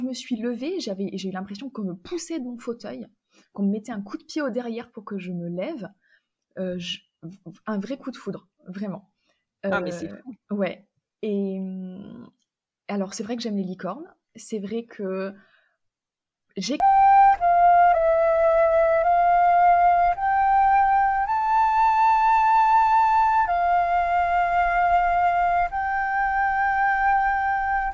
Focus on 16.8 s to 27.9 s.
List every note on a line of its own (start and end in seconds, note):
16.80 17.36 G5
17.39 17.93 F5
17.93 19.03 E5
19.03 20.14 F5
20.15 21.26 G5
21.26 23.47 A5
23.47 25.69 F5
25.70 27.92 G5